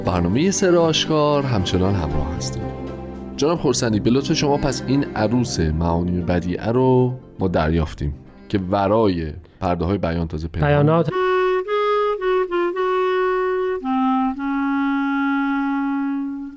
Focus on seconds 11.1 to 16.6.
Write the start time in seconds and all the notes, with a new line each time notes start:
11.10 F#4
11.64 G#4
12.18 F#4
12.48 F4
12.72 F#4
13.80 C4
14.35 C#4